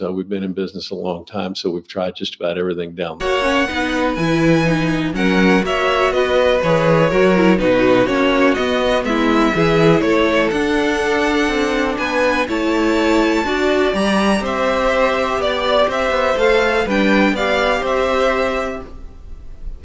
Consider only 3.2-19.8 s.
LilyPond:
<<
  \new Staff \with { instrumentName = "violin" } { \time 4/4 \tempo 4 = 123 fis''2 gis''2 | fis''4 e''4 dis''4 cis''4~ | cis''4 b'4 cis''4 dis''4 | e''2 cis''4 fis''4~ |
fis''2 gis''4 a''4~ | a''2 ais''4 e''4~ | e''4 d''4 e''4 f''4 | g''4 f''4 e''2 | }
  \new Staff \with { instrumentName = "violin" } { \time 4/4 cis''4 b'2. | ais'4 cis''4 b'2 | ais'4 fis'2. | e'4 gis'4 a'2~ |
a'2 b'4 cis''4~ | cis''4 d''2 c''4~ | c''4 d''4 c''2 | b'4 d''4 c''2 | }
  \new Staff \with { instrumentName = "viola" } { \time 4/4 fis'8 cis'8 dis'4 e'4 dis'4 | cis'4 fis'2 gis'4 | fis'8 e'8 dis'4 cis'4 b4~ | b4 e'2 d'4~ |
d'2. e'4~ | e'4 fis'4 g'2~ | g'2. a'4 | d'4 g'2. | }
  \new Staff \with { instrumentName = "cello" } { \time 4/4 ais4 b4 e2 | fis4 ais4 b4 e4 | fis4 b,4 ais4 b4 | gis4 e4 a4 d'4~ |
d'4 c'4 b4 a4~ | a4 d'4 g4 c'4~ | c'4 b4 c'8 b8 a4 | g4 b4 c'2 | }
>>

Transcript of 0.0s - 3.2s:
Uh, we've been in business a long time, so we've tried just about everything down